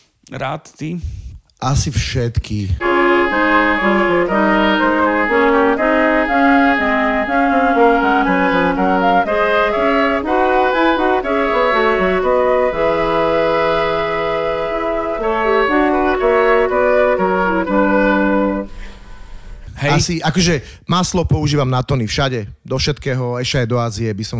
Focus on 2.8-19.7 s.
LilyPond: <<
  \new Staff \with { instrumentName = "flute" } { \time 4/4 \tempo 4 = 121 cis''4 c''4 cis''4 dis''4 | c''4 cis''4 dis''4 f''4 | dis''4 f''4. fis''8 gis''4 | fis''8 f''8 dis''4 e''4 fis''4 |
gis''8 fis''8 e''2 dis''4 | e''1~ | e''2 fis''4 e''4 | d''4 cis''4 b'2 | }
  \new Staff \with { instrumentName = "oboe" } { \time 4/4 gis'2. ais'4~ | ais'8 gis'4 g'8 gis'2~ | gis'2 ais'4 b'4 | ais'4 c''4 cis''4 b'4~ |
b'4 cis''2 b'4~ | b'1~ | b'4 cis''4. b'8 cis''4 | b'4 ais'4 b'2 | }
  \new Staff \with { instrumentName = "clarinet" } { \time 4/4 f'4 dis'4 f'4 dis'4~ | dis'4 cis'4 dis'4 cis'4 | c'4 cis'2.~ | cis'4 gis'2 fis'4 |
e'8 fis'8 gis'4 fis'2 | gis'1~ | gis'4 a'8 g'8 fis'2~ | fis'4. e'8 d'2 | }
  \new Staff \with { instrumentName = "bassoon" } { \time 4/4 cis4 gis4 g8 f8 g4 | gis4 ais4 c'4 cis'4 | gis4 cis'8 c'8 ais8 gis8 fis8 f8 | fis4 gis4 cis'4 dis'4 |
e'8 dis'8 cis'8 b8 a8 fis8 b4 | e1 | e'4 a4 d'4 ais4 | b4 fis4 g2 | }
>>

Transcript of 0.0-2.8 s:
rád ty? Asi všetky.